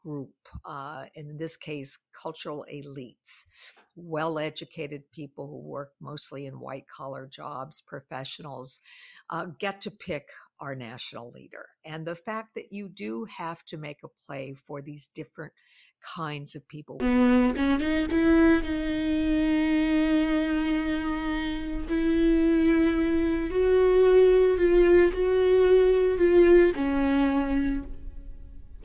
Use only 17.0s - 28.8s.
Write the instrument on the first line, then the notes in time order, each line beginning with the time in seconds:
viola
17.00 B3
17.56 C#4
17.79 D#4
18.10 E4
18.63 D#4
21.88 E4
23.50 F#4
24.57 F4
25.12 F#4
26.18 F4
26.75 C#4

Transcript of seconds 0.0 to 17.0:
group, uh, in this case, cultural elites, well educated people who work mostly in white collar jobs, professionals, uh, get to pick our national leader. And the fact that you do have to make a play for these different kinds of people